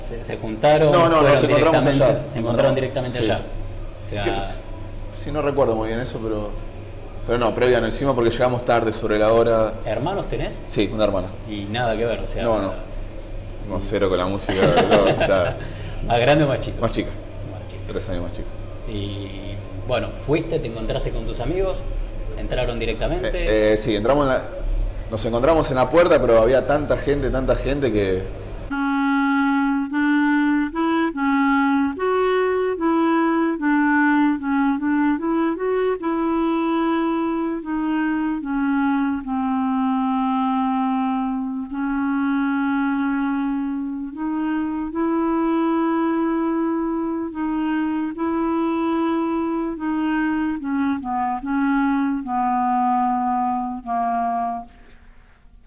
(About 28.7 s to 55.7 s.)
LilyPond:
\new Staff \with { instrumentName = "clarinet" } { \time 4/4 \tempo 4 = 74 cis'4. d'4 e'8 cis'4 | fis'4 e'4 d'4 cis'8 d'8 | e'8 fis'8 e'2 dis'4 | cis'4 c'2. |
cis'2. dis'4 | e'2. dis'4 | e'2 dis'4 cis'8 b8 | cis'4 b2 ais4 | }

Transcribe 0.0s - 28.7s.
¿Se, se juntaron? No, no, nos encontramos allá. Se encontraron directamente sí. allá. O que- sí, no recuerdo muy bien eso, pero. Pero no, previa no hicimos porque llegamos tarde sobre la hora. ¿Hermanos tenés? Sí, una hermana. Y nada que ver, o sea. No, no. No, cero con la música. no. ¿Más grande o más chico? Más chica, Más chico. tres años más chica. Y bueno, fuiste, te encontraste con tus amigos, entraron directamente. Eh, eh, sí, entramos en la, nos encontramos en la puerta, pero había tanta gente, tanta gente que.